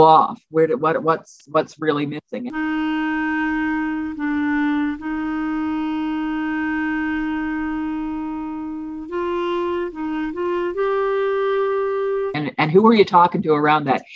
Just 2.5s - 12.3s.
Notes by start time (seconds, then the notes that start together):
2.50 D#4
4.15 D4
4.98 D#4
9.09 F4
9.91 D#4
10.33 F4
10.74 G4